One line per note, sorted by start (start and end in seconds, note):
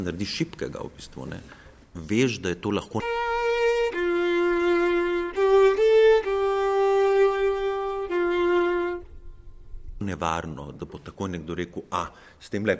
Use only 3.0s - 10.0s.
3.00 3.92 A#4
3.93 5.32 F4
5.35 5.77 G4
5.77 6.23 A4
6.23 8.08 G4
8.08 9.00 F4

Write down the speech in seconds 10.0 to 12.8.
nevarno, da bo tako nekdo rekel, a s tem le